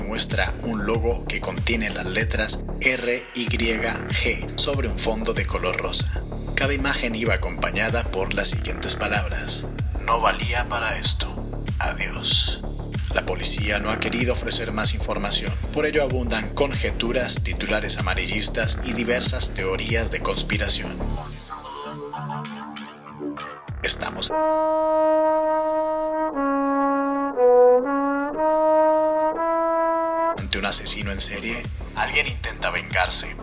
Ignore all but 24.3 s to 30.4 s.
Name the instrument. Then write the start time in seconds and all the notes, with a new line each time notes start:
trombone
24.30 D#4
26.32 C#4
27.34 B3
27.82 C#4
28.33 D#4
29.34 E4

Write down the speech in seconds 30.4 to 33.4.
ante un asesino en serie? ¿Alguien intenta vengarse